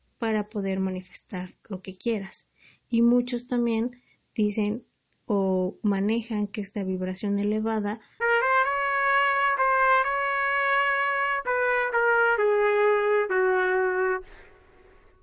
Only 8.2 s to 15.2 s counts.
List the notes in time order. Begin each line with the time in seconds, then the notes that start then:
8.20 A#4
8.41 C5
8.64 C#5
9.57 C5
10.04 C#5
11.45 B4
11.93 A#4
12.38 G#4
13.29 F#4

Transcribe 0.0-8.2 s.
para poder manifestar lo que quieras. Y muchos también dicen o manejan que esta vibración elevada